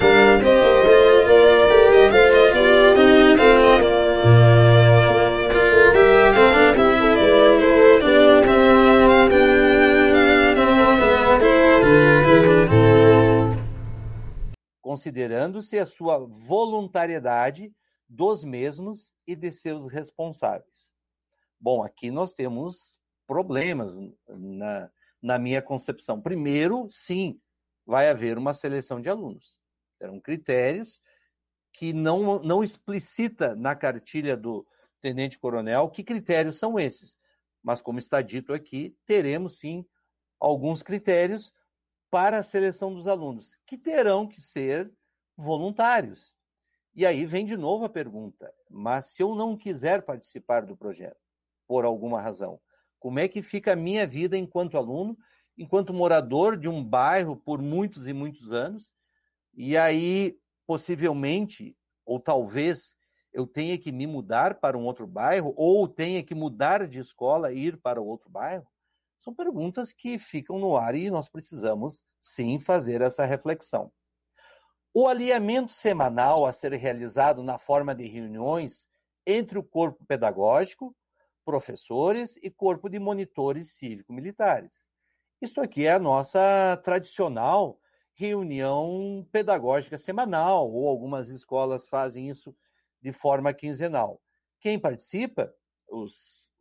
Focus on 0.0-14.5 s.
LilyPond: <<
  \new Staff \with { instrumentName = "violin" } { \time 4/4 \tempo 4 = 142 f''4 dis''2 d''4~ | d''8 dis''8 f''8 dis''8 d''4 dis''4 | f''8 dis''8 d''2.~ | d''2 e''4 f''4 |
e''4 d''4 c''4 d''4 | e''4. f''8 g''2 | f''4 e''2 c''4 | b'2 a'2 | }
  \new Staff \with { instrumentName = "horn" } { \time 4/4 ais'4 c''2 ais'4~ | ais'4 c''4 g'2 | f'1~ | f'4 ais'2 a'4 |
g'8 a'8 b'4 a'4 g'4~ | g'1~ | g'4. a'8 b'4 a'4~ | a'4 gis'4 e'2 | }
  \new Staff \with { instrumentName = "cello" } { \time 4/4 d'4 g'4 f'2 | g'4 f'2 dis'4 | c'4 ais2.~ | ais4 f'4 g'4 c'8 d'8 |
e'2. d'4 | c'2 d'2~ | d'4 c'4 b4 e'4 | f'4 e'8 d'8 c'2 | }
  \new Staff \with { instrumentName = "tuba" } { \time 4/4 g4 c'8 ais8 a4 ais4 | a8 g8 a4 b4 c'4 | a4 ais4 ais,2 | ais4. a8 g4 a8 b8 |
c'4 gis4 a4 b4 | c'2 b2~ | b4 c'4 gis4 a4 | d4 e4 a,2 | }
>>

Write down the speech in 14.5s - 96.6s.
considerando-se a sua voluntariedade dos mesmos e de seus responsáveis. Bom, aqui nós temos problemas na, na minha concepção. Primeiro, sim, vai haver uma seleção de alunos. Serão critérios que não, não explicita na cartilha do tenente-coronel que critérios são esses. Mas, como está dito aqui, teremos sim alguns critérios para a seleção dos alunos, que terão que ser voluntários. E aí vem de novo a pergunta: mas se eu não quiser participar do projeto, por alguma razão, como é que fica a minha vida enquanto aluno, enquanto morador de um bairro por muitos e muitos anos? E aí, possivelmente, ou talvez, eu tenha que me mudar para um outro bairro, ou tenha que mudar de escola e ir para outro bairro? São perguntas que ficam no ar e nós precisamos, sim, fazer essa reflexão. O alinhamento semanal a ser realizado na forma de reuniões entre o corpo pedagógico, professores e corpo de monitores cívico-militares. Isso aqui é a nossa tradicional reunião pedagógica semanal, ou algumas escolas fazem isso de forma quinzenal. Quem participa? Os,